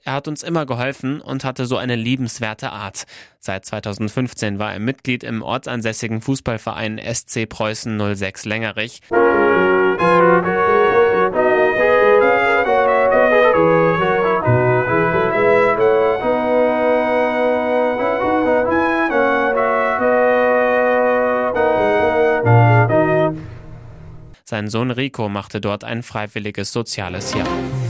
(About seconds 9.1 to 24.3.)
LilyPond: <<
  \new Staff \with { instrumentName = "trumpet" } { \time 4/4 \tempo 4 = 135 ais'2 gis''8 fis'8 cis''4~ | cis''4 dis''2 f''4 | fis''8 e''8 dis''4 cis''2 | b'2 e''4 fis''4~ |
fis''1~ | fis''4. gis''4 fis''4 e''8~ | e''8 dis''2.~ dis''8 | fis''2 f''4 dis''4 | }
  \new Staff \with { instrumentName = "horn" } { \time 4/4 f'4 fis'4 b'4 ais'4~ | ais'4 fis'4 b'4. ais'16 b'16 | cis''4. b'4. ais'4 | fis'4 gis'8 a'8 b'4 cis''4 |
b'1~ | b'2~ b'8 cis''4.~ | cis''8 b'2.~ b'8~ | b'4 ais'4. gis'8 fis'4 | }
  \new Staff \with { instrumentName = "trombone" } { \time 4/4 cis'2 f'4 fis'4~ | fis'4 dis'4 gis'2 | fis'4. gis'16 a'16 gis'4 fis'8 e'8 | dis'4 e'2. |
dis'1 | e'8 fis'8 dis'8 e'4 cis'4 fis'8~ | fis'1 | dis'2 d'4 dis'4 | }
  \new Staff \with { instrumentName = "tuba" } { \time 4/4 ais8 gis8 fis4 f4 fis8 gis8 | ais8 fis8 b8 ais8 b8 gis8 cis'4 | ais4 b4 e4 fis4 | b,4 e8 fis8 gis4 a4 |
b1 | cis'8 dis'8 b8 e'4 ais4.~ | ais8 b2.~ b8 | ais8 gis8 ais4 ais,4 dis4 | }
>>